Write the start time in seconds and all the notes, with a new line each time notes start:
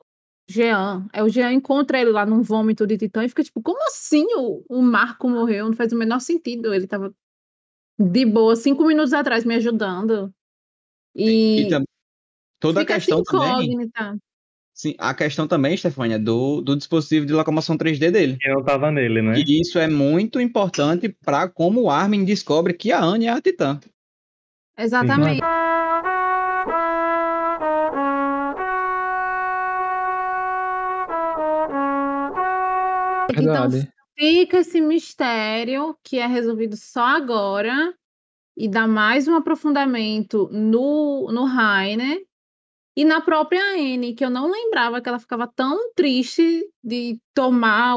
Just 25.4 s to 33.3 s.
25.40 E4
26.03 F#4
26.68 E4
27.60 D#4
27.93 C#4
28.57 F#4
31.08 E4
31.37 D#4
31.69 C#4
32.36 F#4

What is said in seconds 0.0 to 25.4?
Jean, é o Jean encontra ele lá num vômito de titã e fica tipo, como assim o, o Marco morreu? Não faz o menor sentido. Ele tava de boa cinco minutos atrás me ajudando. E, E tam- toda a questão também. incógnita. Sim, a questão também, Stefania, do, do dispositivo de locomoção 3D dele. Não tava nele, né? E isso é muito importante para como o Armin descobre que a Anne é a Titã. Exatamente.